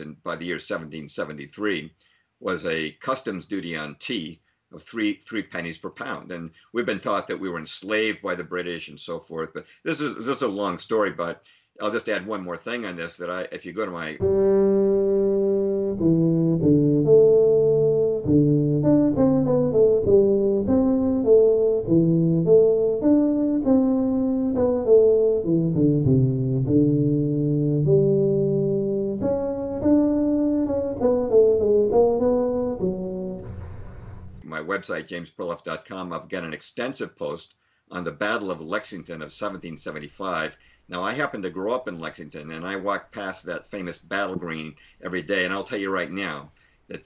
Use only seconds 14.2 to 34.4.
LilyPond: \new Staff \with { instrumentName = "tuba" } { \time 4/4 \tempo 4 = 100 g2. e4 | d8. a2 d4 d'16~ | d'16 c'8 b8 a8 g4 c'4 a16~ | a8. e4 a4 d'4 c'16~ |
c'4~ c'16 b8 a4 e8 d8 c16~ | c8. d2 g4~ g16~ | g4 cis'4 d'4. cis'8 | b8 a8 gis8 ais8 b4 fis4 | }